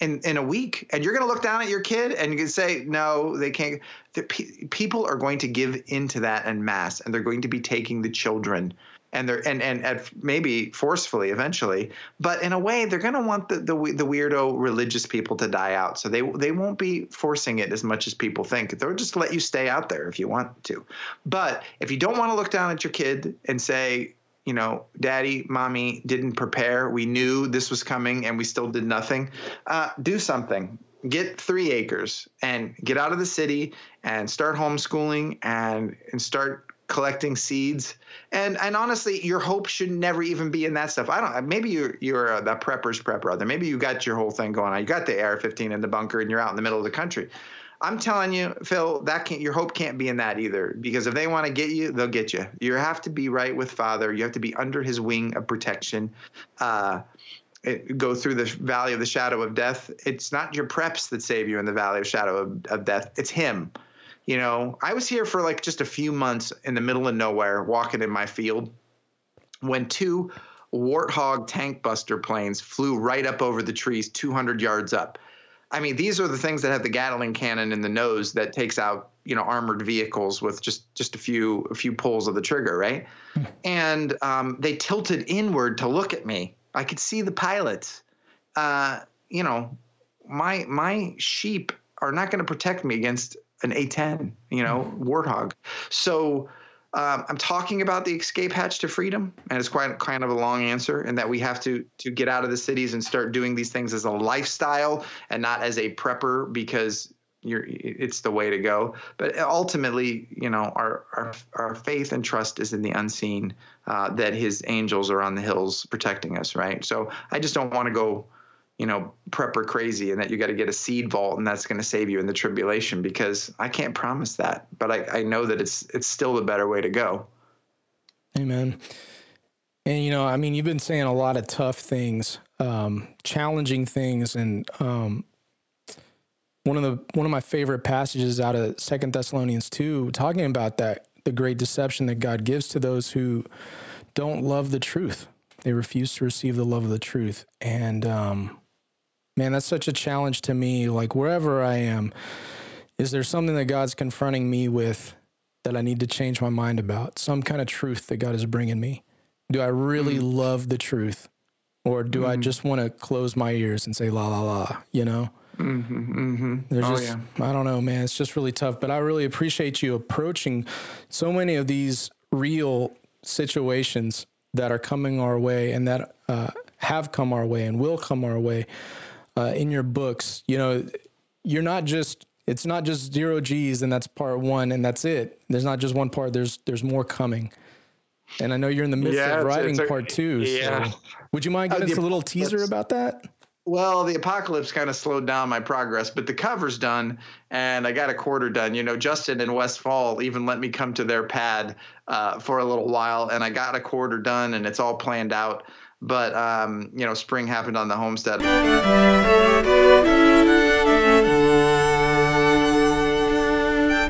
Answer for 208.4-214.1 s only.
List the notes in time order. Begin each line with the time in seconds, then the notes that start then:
208.40 B3 D4 D5 G5
208.62 A3 F#5
208.82 G3 B4 E5
209.23 A3 A4 C#5
209.45 G4
209.62 B3 F#4 B4 D5
210.02 C#4 E4 A4 E5
210.46 D4 F#5
210.67 D4
210.85 A3 E5
211.02 C#4
211.22 D3 D4 F#5
213.28 D4
213.88 G5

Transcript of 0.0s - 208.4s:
In, in a week, and you're going to look down at your kid and you can say, no, they can't. The pe- people are going to give into that en masse, and they're going to be taking the children and they're and and, and maybe forcefully eventually, but in a way they're going to want the, the the weirdo religious people to die out. So they they won't be forcing it as much as people think. They'll just let you stay out there if you want to. But if you don't want to look down at your kid and say, you know, daddy, mommy didn't prepare. We knew this was coming and we still did nothing. Uh, do something. Get three acres and get out of the city and start homeschooling and, and start collecting seeds and and honestly your hope should never even be in that stuff i don't maybe you're you're a, a prepper's prepper out there maybe you got your whole thing going on you got the ar-15 in the bunker and you're out in the middle of the country i'm telling you phil that can't your hope can't be in that either because if they want to get you they'll get you. You have to be right with father. You have to be under his wing of protection. Uh, go through the valley of the shadow of death. It's not your preps that save you in the valley of shadow of, of death. It's him. You know, I was here for like just a few months in the middle of nowhere, walking in my field, when two Warthog tank buster planes flew right up over the trees, 200 yards up. I mean, these are the things that have the Gatling cannon in the nose that takes out, you know, armored vehicles with just just a few a few pulls of the trigger, right? Hmm. And um, they tilted inward to look at me. I could see the pilots. Uh, you know, my my sheep are not going to protect me against an A10, you know, Warthog. So um, I'm talking about the escape hatch to freedom, and it's quite kind of a long answer, and that we have to to get out of the cities and start doing these things as a lifestyle and not as a prepper because you're it's the way to go. But ultimately, you know, our our, our faith and trust is in the unseen, uh, that His angels are on the hills protecting us, right? So I just don't want to go you know, prepper crazy and that you got to get a seed vault and that's going to save you in the tribulation because I can't promise that, but I, I know that it's it's still the better way to go. Amen. And you know, I mean, you've been saying a lot of tough things, um, challenging things, and um, one of the one of my favorite passages out of Second Thessalonians two, talking about that the great deception that God gives to those who don't love the truth. They refuse to receive the love of the truth, and um, man, that's such a challenge to me. Like wherever I am, is there something that God's confronting me with that I need to change my mind about? Some kind of truth that God is bringing me. Do I really mm. love the truth? Or do mm. I just want to close my ears and say la la la, you know? Mm-hmm, mm-hmm. There's oh, just, yeah. I don't know, man. It's just really tough. But I really appreciate you approaching so many of these real situations that are coming our way and that uh, have come our way and will come our way uh, in your books. You know, you're not just it's not just zero G's and that's part one and that's it. There's not just one part. There's there's more coming. And I know you're in the midst yeah, of writing it's, it's a, part two. Yeah. So would you mind giving uh, us a little teaser about that? Well, the apocalypse kind of slowed down my progress, but the cover's done, and I got a quarter done. You know, Justin and Westfall even let me come to their pad uh, for a little while, and I got a quarter done, and it's all planned out. But um, you know, spring happened on the homestead.